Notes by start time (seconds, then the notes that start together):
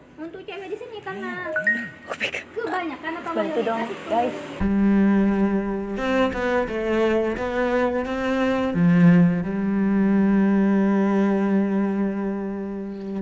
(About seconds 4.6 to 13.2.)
4.60 G3
5.97 C4
6.33 B3
6.68 A3
7.37 B3
8.05 C4
8.74 F3
9.43 G3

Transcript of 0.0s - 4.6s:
Untuk cewek di sini karena kebanyakan atau bantu dong guys.